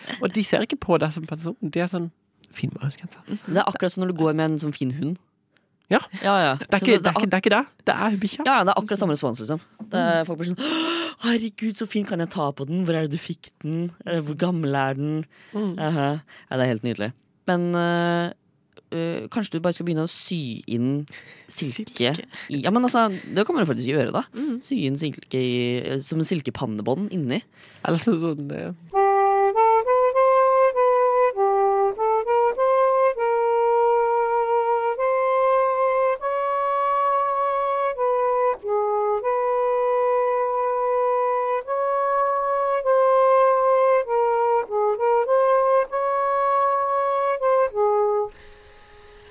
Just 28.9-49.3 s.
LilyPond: \new Staff \with { instrumentName = "saxophone" } { \time 4/4 \tempo 4 = 99 g'4 a'8 b'8 c''4 b'4 | g'4 a'8 ais'8 c''4 ais'4~ | ais'2 c''2 | cis''2. b'4 |
gis'4 b'2.~ | b'4 cis''2 c''4~ | c''4 ais'4 gis'8 ais'8 c''4 | cis''2~ cis''8 c''8 gis'4 | }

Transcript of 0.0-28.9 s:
Og de ser ikke på deg som person. De er sånn Fin mariusgenser. Det er akkurat som når du går med en sånn fin hund. Ja. ja, ja. Det er ikke det. Er ikke, det, er ikke det. det er bikkja. Ja, det er akkurat samme respons, liksom. Det er, folk blir sånn Herregud, så fin, kan jeg ta på den? Hvor er det du fikk den? Eh, Hvor gammel er den? Mm. Aha. Ja, det er helt nydelig. Men øh, øh, kanskje du bare skal begynne å sy inn silke, Silke. i Ja, men altså, det kan man jo faktisk gjøre, da. Mm. Sy inn silke i, som en silkepannebånd inni. Eller så sånn, eh,